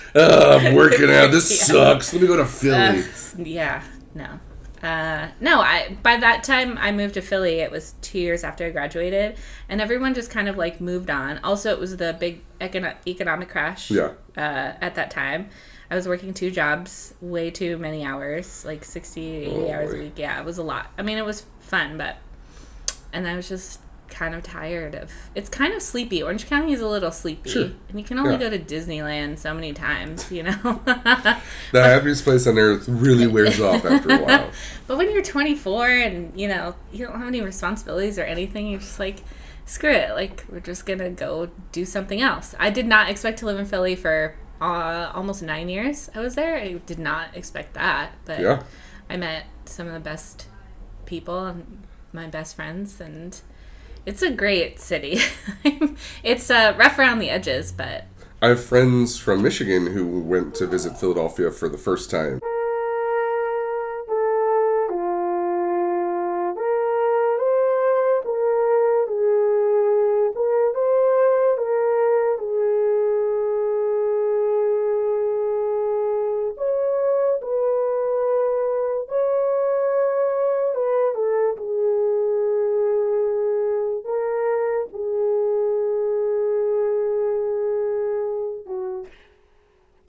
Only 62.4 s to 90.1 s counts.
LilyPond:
\new Staff \with { instrumentName = "horn" } { \time 4/4 \tempo 4 = 72 ais'2 a'4 f'4~ | f'4 ais'4 c''4 ais'4 | gis'4. ais'8 c''4 ais'4 | gis'1~ |
gis'4 cis''4 b'2 | cis''2 b'8 a'8 gis'4~ | gis'2 ais'4 gis'4~ | gis'2.~ gis'8 fis'8 | }